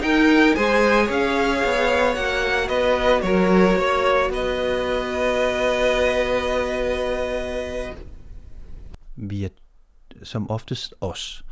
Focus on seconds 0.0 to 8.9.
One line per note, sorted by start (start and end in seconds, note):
0.00 0.54 D#4
0.00 0.55 D#4
0.00 0.56 A#4
0.00 0.54 G5
0.54 1.09 G#3
0.54 2.14 G#4
0.54 1.04 C5
0.54 1.08 G#5
1.04 1.62 C#4
1.04 2.65 C#5
1.11 2.14 F5
1.64 2.16 B3
2.14 2.69 A#3
2.14 7.90 F#4
2.14 2.68 F#5
2.68 3.22 B3
2.68 3.22 B4
2.68 3.21 D#5
3.21 3.75 F#3
3.21 3.78 A#4
3.21 4.28 C#5
3.75 4.29 A#3
3.75 4.31 C#5
4.29 7.91 B3
4.29 7.94 B4
4.29 7.94 D#5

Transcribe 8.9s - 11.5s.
vi er som oftest os.